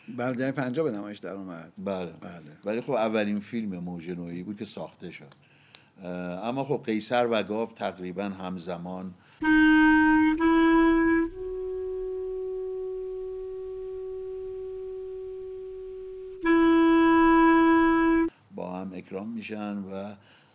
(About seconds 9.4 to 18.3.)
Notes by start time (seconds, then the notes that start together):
9.42 D#4
10.37 E4
11.27 F#4
16.42 E4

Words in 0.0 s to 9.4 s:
بله دهه 50 به نمایش در اومد. بله. بله. ولی خب اولین فیلم موج نوعی بود که ساخته شد. اما خب قیصر و گاو تقریبا همزمان